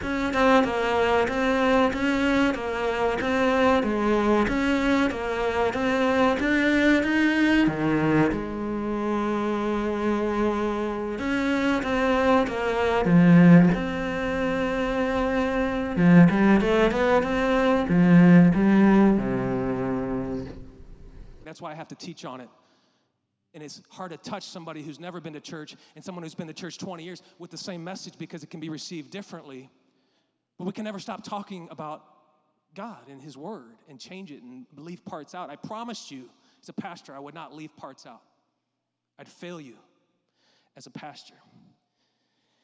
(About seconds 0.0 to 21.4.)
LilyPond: \new Staff \with { instrumentName = "cello" } { \time 4/4 \tempo 4 = 94 cis'8 c'8 ais4 c'4 cis'4 | ais4 c'4 gis4 cis'4 | ais4 c'4 d'4 dis'4 | dis4 gis2.~ |
gis4. cis'4 c'4 ais8~ | ais8 f4 c'2~ c'8~ | c'4 f8 g8 a8 b8 c'4 | f4 g4 c2 | }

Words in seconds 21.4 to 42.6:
That's why I have to teach on it. And it's hard to touch somebody who's never been to church and someone who's been to church 20 years with the same message because it can be received differently. But we can never stop talking about God and His Word and change it and leave parts out. I promised you, as a pastor, I would not leave parts out. I'd fail you as a pastor.